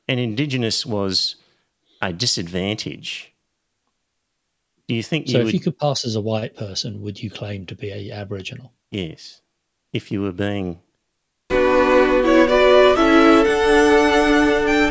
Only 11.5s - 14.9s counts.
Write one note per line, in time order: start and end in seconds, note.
11.50 12.94 B3
11.50 12.23 D4
11.50 12.46 F#4
11.50 12.22 B4
12.23 12.47 E4
12.23 12.47 C#5
12.47 12.96 F#4
12.47 12.95 B4
12.47 12.95 D5
12.95 13.45 C#4
12.95 13.45 E4
12.95 14.90 A4
12.95 13.44 E5
13.44 14.90 D4
13.44 14.66 F#5
14.66 14.90 G5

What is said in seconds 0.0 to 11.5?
and indigenous was a disadvantage, do you think So you if would? you could pass as a white person, would you claim to be a Aboriginal? Yes, if you were being